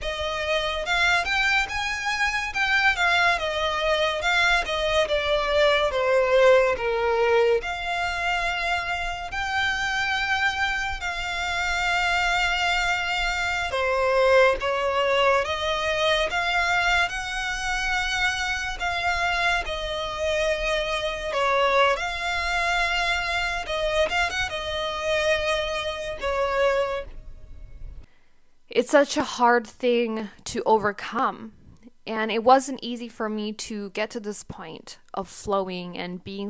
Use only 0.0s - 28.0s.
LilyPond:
\new Staff \with { instrumentName = "violin" } { \time 4/4 \tempo 4 = 71 dis''4 f''8 g''8 gis''4 g''8 f''8 | dis''4 f''8 dis''8 d''4 c''4 | ais'4 f''2 g''4~ | g''4 f''2.~ |
f''16 c''4 cis''4 dis''4 f''8.~ | f''16 fis''2 f''4 dis''8.~ | dis''4~ dis''16 cis''8. f''2 | dis''8 f''16 fis''16 dis''2 cis''4 | }